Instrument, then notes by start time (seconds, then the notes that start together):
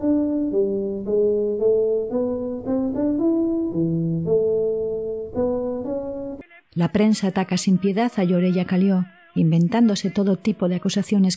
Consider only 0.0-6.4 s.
tuba
0.00 D4
0.51 G3
1.05 G#3
1.59 A3
2.10 B3
2.66 C4
2.95 D4
3.18 E4
3.72 E3
4.25 A3
5.34 B3
5.84 C#4